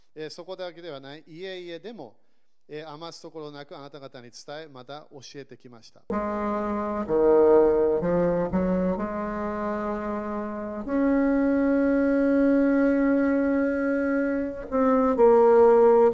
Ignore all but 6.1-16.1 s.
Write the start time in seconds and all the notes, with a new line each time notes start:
6.10 G#3
7.07 D#3
8.00 F3
8.52 F#3
8.96 G#3
10.84 C#4
14.70 C4
15.16 A#3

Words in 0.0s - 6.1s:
えー、そこだけではない家々でも、えー、余すところなくあなた方に伝えまた教えてきました。